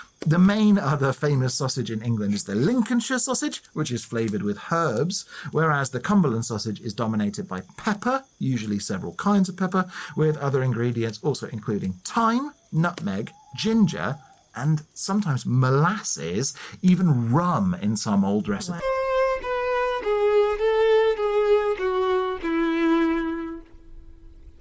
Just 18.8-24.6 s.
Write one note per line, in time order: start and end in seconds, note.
18.80 19.39 C5
19.42 20.02 B4
20.03 20.58 G#4
20.58 21.17 A4
21.17 21.76 G#4
21.79 22.38 F#4
22.42 23.61 E4